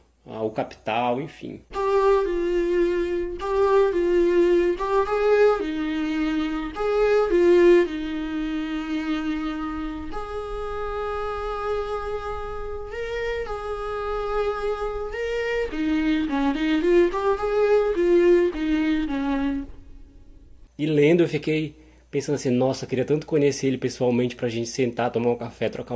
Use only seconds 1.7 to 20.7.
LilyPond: \new Staff \with { instrumentName = "viola" } { \time 4/4 \tempo 4 = 107 g'4 f'2 g'4 | f'4. g'8 gis'4 dis'4~ | dis'4 gis'4 f'4 dis'4~ | dis'2. gis'4~ |
gis'1 | ais'4 gis'2. | ais'4 dis'4 cis'8 dis'8 f'8 g'8 | gis'4 f'4 dis'4 cis'4 | }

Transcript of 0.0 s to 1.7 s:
o Capital, enfim.